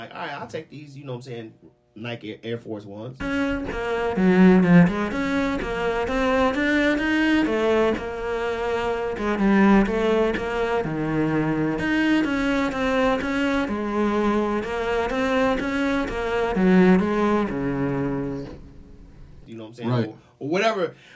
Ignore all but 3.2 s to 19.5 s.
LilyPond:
\new Staff \with { instrumentName = "cello" } { \time 4/4 \tempo 4 = 126 cis'4 ais4 fis4 f8 gis8 | cis'4 ais4 c'4 d'4 | dis'4 a4 ais2~ | ais8 gis8 g4 a4 ais4 |
dis2 dis'4 cis'4 | c'4 cis'4 gis2 | ais4 c'4 cis'4 ais4 | fis4 gis4 cis2 | }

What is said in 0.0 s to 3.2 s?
Like, all right, I'll take these. You know what I'm saying? Nike Air Force Ones.